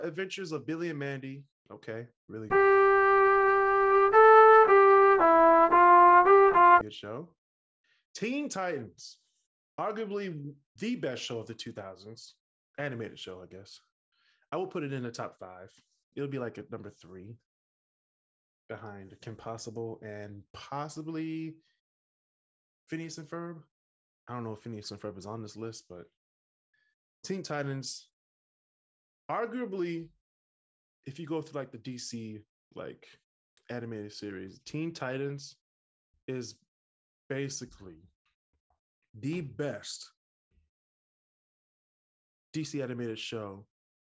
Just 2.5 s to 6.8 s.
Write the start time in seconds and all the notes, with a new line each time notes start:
2.50 G4
4.12 A4
4.67 G4
5.19 E4
5.71 F4
6.25 G4
6.54 F4